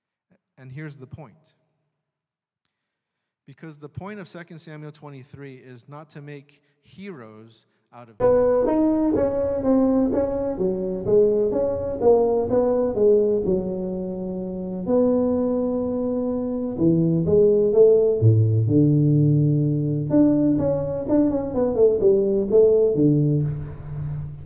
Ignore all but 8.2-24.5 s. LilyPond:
\new Staff \with { instrumentName = "tuba" } { \time 4/4 \tempo 4 = 126 b4 dis'4 cis'4 c'4 | cis'4 fis4 gis4 cis'4 | ais4 b4 gis4 fis4~ | fis2 b2~ |
b2 e4 gis4 | a4 a,4 d2~ | d4 d'4 cis'4 d'8 cis'8 | b8 a8 g4 a4 d4 | }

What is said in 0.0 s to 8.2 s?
And here's the point because the point of 2 Samuel 23 is not to make heroes out of